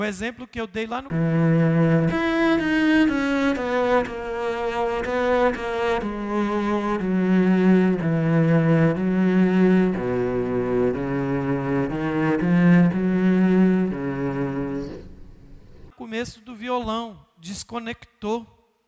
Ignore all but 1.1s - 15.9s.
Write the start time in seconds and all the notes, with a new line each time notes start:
1.10 E3
2.11 E4
2.58 D#4
3.08 C#4
3.56 B3
4.06 A#3
5.04 B3
5.55 A#3
6.01 G#3
6.99 F#3
8.01 E3
8.95 F#3
9.96 B2
10.94 C#3
11.90 D#3
12.41 F3
12.93 F#3
13.90 C#3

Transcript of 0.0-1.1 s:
o exemplo que eu dei lá no